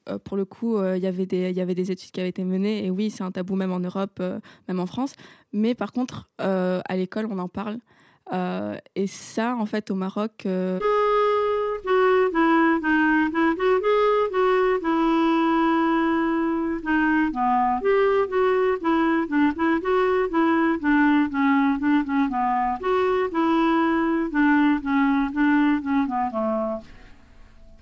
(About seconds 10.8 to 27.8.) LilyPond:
\new Staff \with { instrumentName = "clarinet" } { \time 4/4 \tempo 4 = 120 gis'2 fis'4 e'4 | dis'4 e'8 fis'8 gis'4 fis'4 | e'1 | dis'4 b4 g'4 fis'4 |
e'4 d'8 e'8 fis'4 e'4 | d'4 cis'4 d'8 cis'8 b4 | fis'4 e'2 d'4 | cis'4 d'4 cis'8 b8 a4 | }